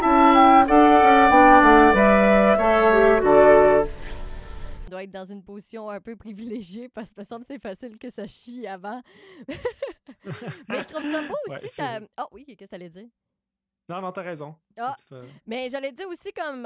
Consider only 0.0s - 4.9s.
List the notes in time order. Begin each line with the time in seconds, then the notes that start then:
0.00 C#4 E4 E5 A5
0.34 G5
0.67 D4 A4 D5 F#5
1.02 C#4
1.29 B3 D4 G5
1.62 A3 F#5
1.93 G3 B4 E5
2.57 A3 A4 C#5
2.92 G4
3.17 D3 F#4 D5
3.24 A4